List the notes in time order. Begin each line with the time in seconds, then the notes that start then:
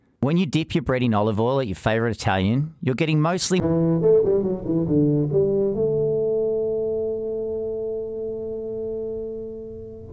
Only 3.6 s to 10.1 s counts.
3.60 E3
4.01 A3
4.24 G3
4.43 F#3
4.65 E3
4.86 D3
5.32 G3
5.74 A3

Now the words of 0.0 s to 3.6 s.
When you dip your bread in olive oil at your favourite Italian, you're getting mostly